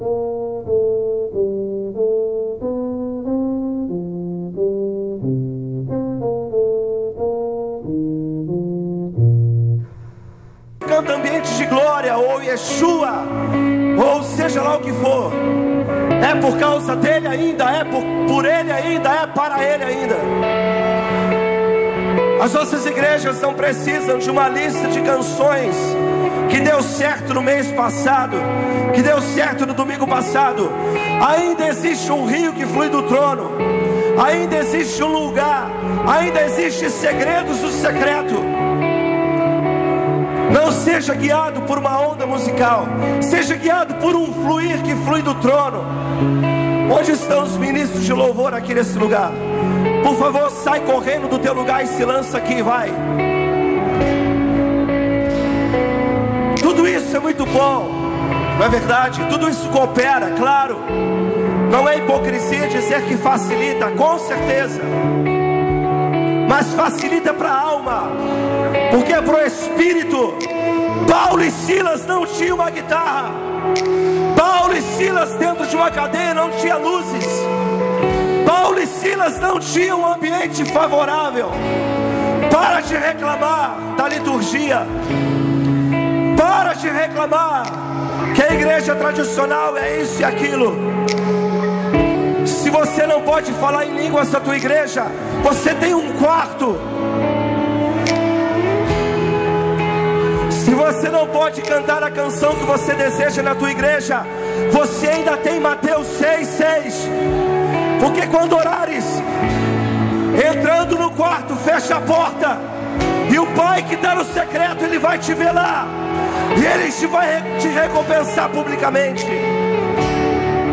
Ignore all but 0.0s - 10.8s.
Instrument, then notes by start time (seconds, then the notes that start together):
tuba
0.00 A#3
0.66 A3
1.33 G3
1.94 A3
2.61 B3
3.24 C4
3.88 F3
4.55 G3
5.21 C3
5.89 C4
6.20 A#3
6.50 A3
7.17 A#3
7.84 D#3
8.46 F3
9.16 A#2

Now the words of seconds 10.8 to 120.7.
canta ambientes de glória ou Yeshua, seja lá o que for. É por causa dele ainda, é por, por ele ainda, é para ele ainda. As nossas igrejas não precisam de uma lista de canções que deu certo no mês passado, que deu certo no domingo passado. Ainda existe um rio que flui do trono, ainda existe um lugar, ainda existe segredos do secreto. Não seja guiado por uma onda musical, seja guiado por um fluir que flui do trono. Onde estão os ministros de louvor aqui nesse lugar? Por favor, sai correndo do teu lugar e se lança aqui, vai. Tudo isso é muito bom, não é verdade? Tudo isso coopera, claro. Não é hipocrisia dizer que facilita, com certeza. Mas facilita para a alma, porque é para o espírito. Paulo e Silas não tinham uma guitarra. Paulo e Silas dentro de uma cadeia não tinha luzes. Paulo e Silas não tinham um ambiente favorável. Para de reclamar da liturgia. Para de reclamar que a igreja tradicional é isso e aquilo. Se você não pode falar em línguas da tua igreja, você tem um quarto. Se você não pode cantar a canção que você deseja na tua igreja, você ainda tem Mateus 6,6. Porque quando orares, entrando no quarto, fecha a porta, e o Pai que está no secreto, Ele vai te ver lá, e Ele te vai te recompensar publicamente